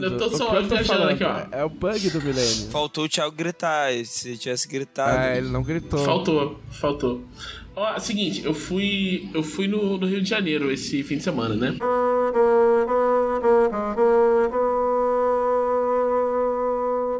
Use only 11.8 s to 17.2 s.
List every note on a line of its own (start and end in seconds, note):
11.80 12.33 B3
12.33 12.86 A#3
12.86 13.40 B3
13.42 13.69 A#3
13.71 13.95 G#3
13.95 14.49 A#3
14.50 17.20 B3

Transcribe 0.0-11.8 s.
Eu tô o só que eu tô viajando falando aqui, ó. É o bug do milênio. faltou o Thiago gritar. Se tivesse gritado. É, ele não gritou. Faltou, faltou. Ó, seguinte, eu fui. Eu fui no, no Rio de Janeiro esse fim de semana, né?